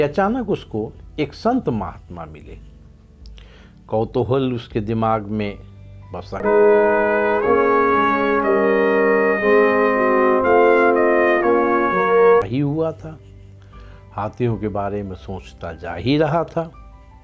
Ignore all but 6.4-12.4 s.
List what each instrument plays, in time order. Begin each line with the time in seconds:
6.40 tuba G#3, trombone D#4, horn G#4, trumpet B4
7.41 tuba A#3, trombone C#4, trumpet C#5
7.93 tuba G#3
8.43 tuba G3, horn A#4, trumpet D#5
9.39 tuba G#3, trombone C4, horn G#4
9.95 horn F#4
10.42 tuba A3, horn F4, trumpet F5
10.94 trumpet D#5
11.42 tuba A#3, trombone C#4, trumpet C#5
11.91 tuba F#3, trombone A#3, horn A#4